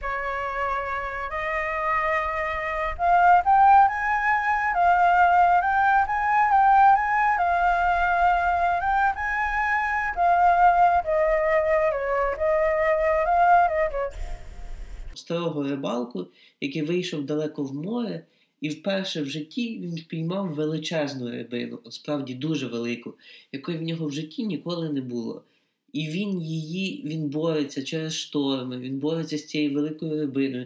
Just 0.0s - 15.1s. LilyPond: \new Staff \with { instrumentName = "flute" } { \time 4/4 \tempo 4 = 136 cis''2. dis''4~ | dis''2~ dis''8. f''4 g''16~ | g''8. gis''2 f''4~ f''16~ | f''8. g''4 gis''4 g''4 gis''16~ |
gis''8. f''2.~ f''16 | g''8. gis''2~ gis''16 f''4~ | f''4 dis''2 cis''4 | dis''2 f''4 dis''8 cis''8 | }